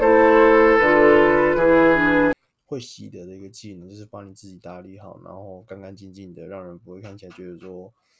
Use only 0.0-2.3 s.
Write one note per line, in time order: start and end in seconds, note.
0.00 0.78 A3
0.00 0.79 E4
0.00 1.56 A4
0.00 0.77 C5
0.77 1.55 D3
0.77 2.33 B4
0.83 1.60 F4
1.55 2.33 E3
1.55 1.94 E4
1.55 2.33 G#4
1.94 2.33 D4